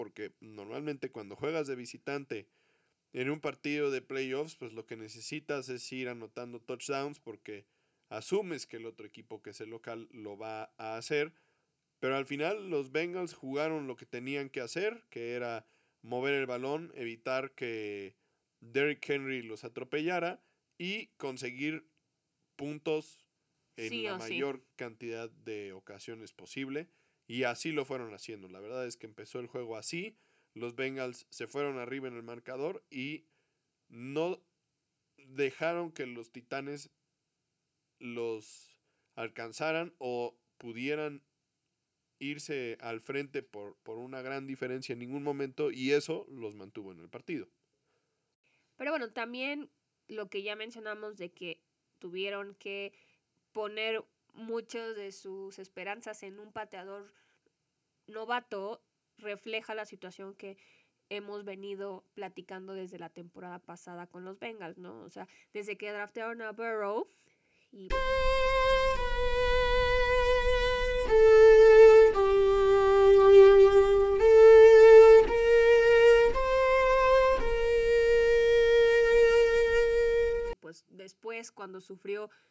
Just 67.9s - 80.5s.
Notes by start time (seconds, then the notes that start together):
67.90 C5
68.96 B4
71.08 A4
72.13 G4
74.19 A4
75.27 A#4
76.33 C5
77.40 A#4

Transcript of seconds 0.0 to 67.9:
porque normalmente cuando juegas de visitante en un partido de playoffs, pues lo que necesitas es ir anotando touchdowns porque asumes que el otro equipo que es el local lo va a hacer. Pero al final los Bengals jugaron lo que tenían que hacer, que era mover el balón, evitar que Derrick Henry los atropellara y conseguir puntos en la mayor cantidad de ocasiones posible. Y así lo fueron haciendo. La verdad es que empezó el juego así. los Bengals se fueron arriba en el marcador y no dejaron que los Titanes los alcanzaran o pudieran irse al frente por, por una gran diferencia en ningún momento y eso los mantuvo en el partido. Pero bueno, también lo que ya mencionamos de que tuvieron que poner muchas de sus esperanzas en un pateador novato refleja la situación que hemos venido platicando desde la temporada pasada con los Bengals, ¿no? O sea, desde que draftearon a Burrow y